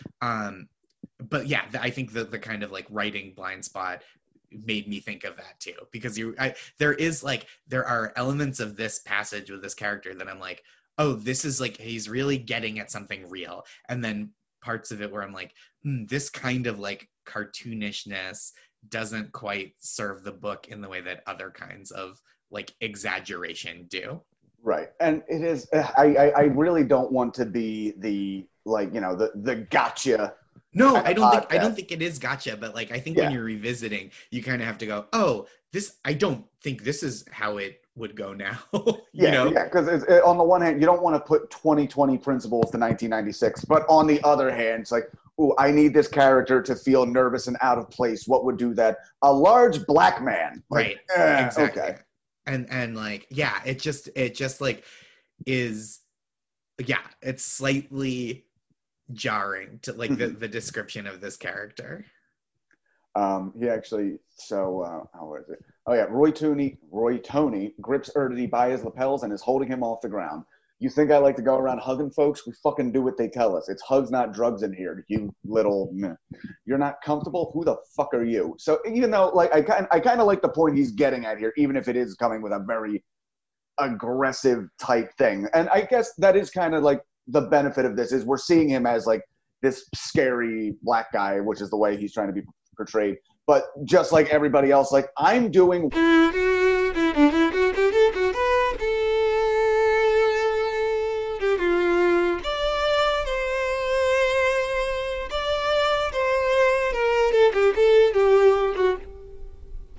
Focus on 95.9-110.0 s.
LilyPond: \new Staff \with { instrumentName = "violin" } { \time 4/4 \tempo 4 = 147 e'4 fis'4. e'8 d'8 e'8 | fis'8 g'8 a'8 fis'8 b'4 a'4~ | a'1~ | a'4. g'8 f'2 |
d''2 c''2~ | c''2. d''4~ | d''4 c''2 ais'4 | a'8 g'8 a'4 g'4. fis'8 | }